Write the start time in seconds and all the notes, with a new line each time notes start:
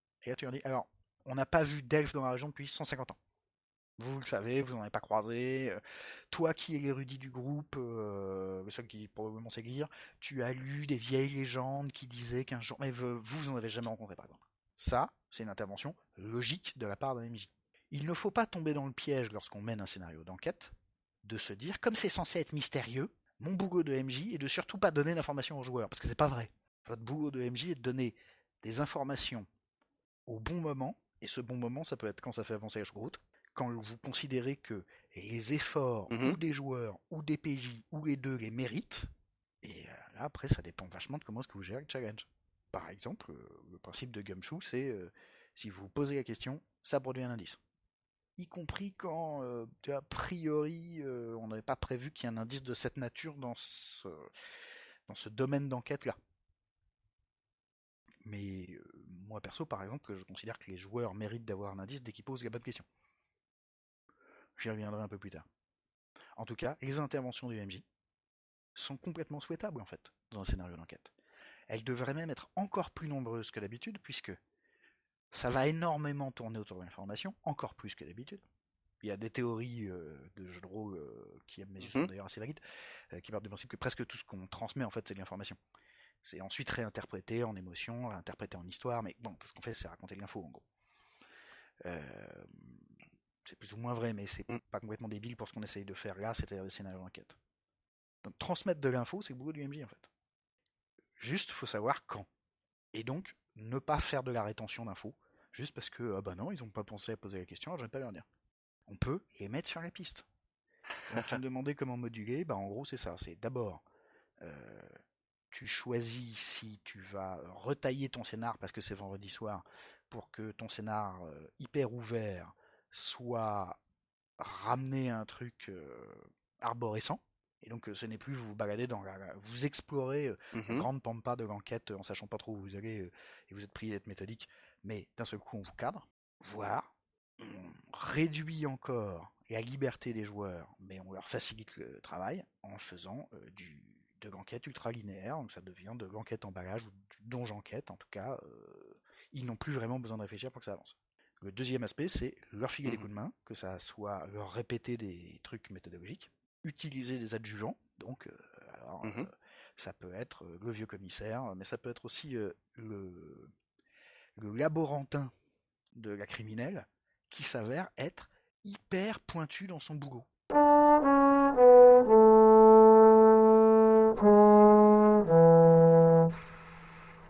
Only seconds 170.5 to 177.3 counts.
170.50 D4
171.01 C#4
171.53 B3
172.05 A3
174.21 G#3
175.25 E3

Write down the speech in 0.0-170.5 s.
Et là tu leur dis Alors, on n'a pas vu d'elfe dans la région depuis 150 ans. Vous le savez, vous n'en avez pas croisé. Euh, Toi qui es l'érudit du groupe, euh, seul qui probablement sait lire, tu as lu des vieilles légendes qui disaient qu'un jour. Mais vous, vous en avez jamais rencontré par exemple. Ça, c'est une intervention logique de la part d'un MJ. Il ne faut pas tomber dans le piège lorsqu'on mène un scénario d'enquête de se dire, comme c'est censé être mystérieux, mon boulot de MJ est de surtout pas donner d'informations aux joueurs, parce que c'est pas vrai. Votre boulot de MJ est de donner des informations au bon moment, et ce bon moment, ça peut être quand ça fait avancer la choucroute, quand vous considérez que les efforts Mhm. ou des joueurs, ou des PJ, ou les deux les méritent, et euh, là, après, ça dépend vachement de comment est-ce que vous gérez le challenge. Par exemple, euh, le principe de Gumshoe, c'est euh, si vous posez la question, ça produit un indice. Y compris quand, euh, a priori, euh, on n'avait pas prévu qu'il y ait un indice de cette nature dans ce, dans ce domaine d'enquête-là. Mais moi perso, par exemple, je considère que les joueurs méritent d'avoir un indice dès qu'ils posent la bonne question. J'y reviendrai un peu plus tard. En tout cas, les interventions du MJ sont complètement souhaitables en fait dans un scénario d'enquête. Elles devraient même être encore plus nombreuses que d'habitude puisque ça va énormément tourner autour de l'information, encore plus que d'habitude. Il y a des théories euh, de jeux de rôle euh, qui, à mes yeux, sont Mhm. d'ailleurs assez valides, euh, qui partent du principe que presque tout ce qu'on transmet en fait c'est de l'information. C'est ensuite réinterprété en émotion, réinterprété en histoire, mais bon, tout ce qu'on fait c'est raconter de l'info en gros. C'est plus ou moins vrai, mais c'est Mm. pas complètement débile pour ce qu'on essaye de faire là, c'est-à-dire des scénarios d'enquête. Donc transmettre de l'info, c'est le boulot du MJ en fait. Juste, faut savoir quand. Et donc, ne pas faire de la rétention d'infos, juste parce que, ah bah non, ils ont pas pensé à poser la question, alors je vais pas leur dire. On peut les mettre sur les pistes. Donc tu me demandais comment moduler, bah en gros c'est ça, c'est d'abord, euh, tu choisis si tu vas retailler ton scénar parce que c'est vendredi soir, pour que ton scénar euh, hyper ouvert soit ramené à un truc arborescent. Et donc ce n'est plus vous vous baladez dans la, vous explorez Mhm. une grande pampa de l'enquête en sachant pas trop où vous allez et vous êtes prié d'être méthodique, mais d'un seul coup on vous cadre, voire on réduit encore la liberté des joueurs, mais on leur facilite le travail en faisant euh, du, de l'enquête ultra linéaire, donc ça devient de l'enquête emballage ou du donjon enquête, en tout cas, euh, ils n'ont plus vraiment besoin de réfléchir pour que ça avance. Le deuxième aspect, c'est leur filer des Mhm. coups de main, que ça soit leur répéter des trucs méthodologiques, utiliser des adjuvants, donc euh, alors, Mhm. euh, ça peut être euh, le vieux commissaire, mais ça peut être aussi euh, le, le laborantin de la criminelle qui s'avère être hyper pointu dans son boulot,